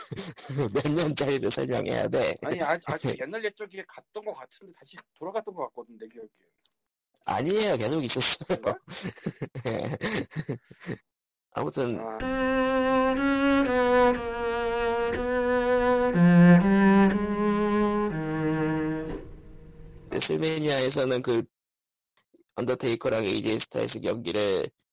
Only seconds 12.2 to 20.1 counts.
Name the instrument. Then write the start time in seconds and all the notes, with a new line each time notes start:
cello
12.20 C4
13.17 C#4
13.65 B3
14.14 A#3
15.16 B3
16.13 F3
16.61 G3
17.12 G#3
18.10 D#3